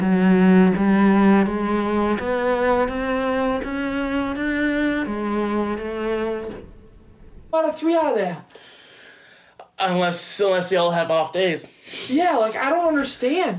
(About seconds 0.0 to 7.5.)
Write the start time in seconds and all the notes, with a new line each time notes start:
0.00 F#3
0.76 G3
1.46 G#3
2.19 B3
2.88 C4
3.64 C#4
4.36 D4
5.06 G#3
5.77 A3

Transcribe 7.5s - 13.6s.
out of three out of that? Unless unless they all have off days. Yeah, like I don't understand.